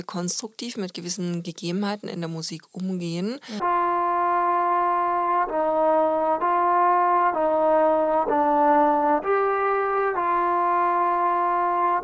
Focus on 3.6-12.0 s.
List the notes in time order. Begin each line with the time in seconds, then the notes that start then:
3.60 F4
5.48 D#4
6.40 F4
7.33 D#4
8.28 D4
9.23 G4
10.15 F4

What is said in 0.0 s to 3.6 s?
wir konstruktiv mit gewissen Gegebenheiten in der Musik umgehen,